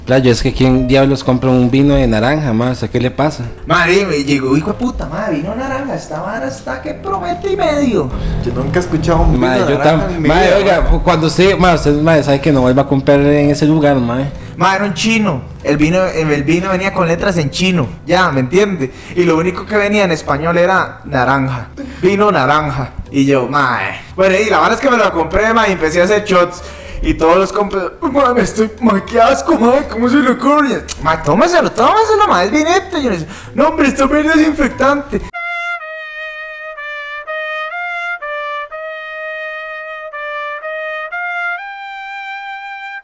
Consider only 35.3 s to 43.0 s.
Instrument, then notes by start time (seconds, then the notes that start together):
trumpet
35.33 F5
35.79 D#5
36.76 D5
37.26 D#5
37.70 F5
38.21 D5
38.70 D#5
40.12 D5
40.61 D#5
41.11 F5
41.57 G5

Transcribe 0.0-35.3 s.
Playo, es que quién diablos compra un vino de naranja, o sea, ¿qué le pasa? Madre, me llegó, hijo de puta, madre, vino naranja. Esta vara está que promete y medio. Yo nunca he escuchado un vino yo naranja en mi mae, vida, oiga, cuando usted, mae, usted, mae, sabe que no vuelva a comprar en ese lugar, mae. Ma, era un chino. El vino, el vino venía con letras en chino. Ya, ¿me entiende? Y lo único que venía en español era naranja. Vino naranja. Y yo, ma. Bueno, y la verdad es que me lo compré, ma, y empecé a hacer shots. Y todos los compas, ma, me estoy, ma, qué asco, ma, ¿cómo se le ocurre? Ma, tómaselo, tómaselo, ma, es vinito. Y yo le decía, no, hombre, esto es desinfectante.